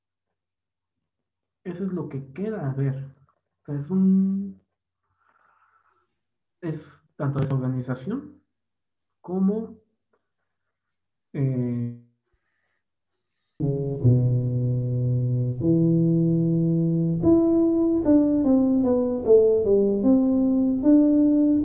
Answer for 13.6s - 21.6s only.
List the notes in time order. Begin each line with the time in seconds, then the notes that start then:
13.60 C#3
14.03 B2
15.60 E3
17.22 E4
18.05 D4
18.44 C4
18.83 B3
19.25 A3
19.64 G3
20.02 C4
20.83 D4